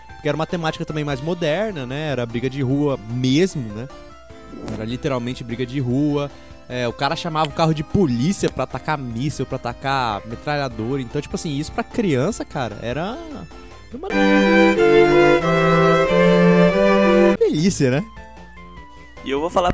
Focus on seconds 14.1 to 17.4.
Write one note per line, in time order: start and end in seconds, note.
14.10 14.76 G3
14.10 14.45 D4
14.10 14.75 B4
14.10 14.75 G5
14.45 14.75 E4
14.75 15.39 D3
14.75 15.41 F4
14.75 15.08 A4
14.75 15.41 F5
15.09 15.41 B4
15.39 16.05 E3
15.39 16.08 G4
15.39 16.71 C5
15.39 16.06 E5
16.07 16.72 F3
16.07 16.71 A4
16.07 17.36 D5
16.71 17.36 G3
16.71 17.03 G4
16.71 17.36 B4
17.04 17.36 F4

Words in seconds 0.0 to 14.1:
porque era uma temática também mais moderna, né? Era briga de rua mesmo, né? Era literalmente briga de rua. É, o cara chamava o carro de polícia pra atacar míssil, pra atacar metralhador. Então, tipo assim, isso pra criança, cara, era uma